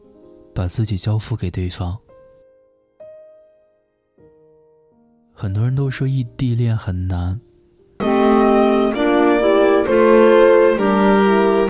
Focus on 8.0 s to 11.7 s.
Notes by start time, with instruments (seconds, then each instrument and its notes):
8.00 double bass A3, clarinet C4, horn G4, violin D#5
8.93 double bass A#3, clarinet D4, horn F4, violin D5
9.39 clarinet E4, horn G4
9.85 double bass A3, clarinet F4, horn A4, violin C5
10.76 double bass G3, horn D4, clarinet G4, violin A#4
11.24 horn E4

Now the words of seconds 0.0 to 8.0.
把自己交付给对方。很多人都说异地恋很难，